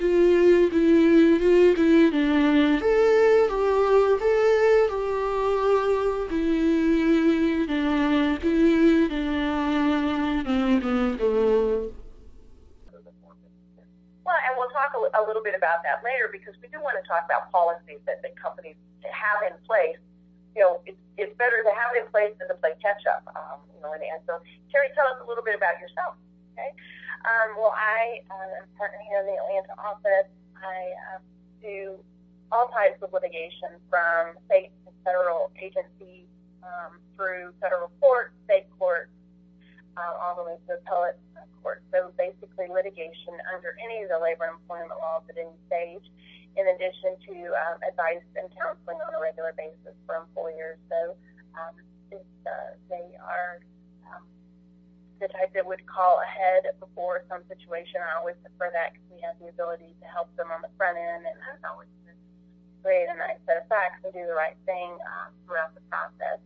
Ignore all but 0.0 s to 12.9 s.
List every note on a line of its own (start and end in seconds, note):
0.00 0.70 F4
0.71 1.40 E4
1.40 1.74 F4
1.76 2.11 E4
2.12 2.81 D4
2.81 3.49 A4
3.49 4.18 G4
4.20 4.88 A4
4.88 6.28 G4
6.30 7.67 E4
7.67 8.37 D4
8.43 9.09 E4
9.09 10.45 D4
10.45 10.79 C4
10.82 11.17 B3
11.18 11.88 A3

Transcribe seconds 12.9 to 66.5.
rather than more difficult. Well, and we'll talk a, a little bit about that later because we do want to talk about policies that, that companies have in place. You know, it's, it's better to have it in place than to play catch up. Um, you know, and, and so, Terri, tell us a little bit about yourself. Okay. Um, well, I uh, am partner here in the Atlanta office. I um, do all types of litigation from state and federal agencies um, through federal court, state court, uh, all the way to appellate court. So basically litigation under any of the labor and employment laws at any stage, in addition to um, advice and counseling on a regular basis for employers. So um, uh, they are um, the type that would call ahead before some situation. I always prefer that because we have the ability to help them on the front end and that's always create a nice set of facts and do the right thing um, throughout the process.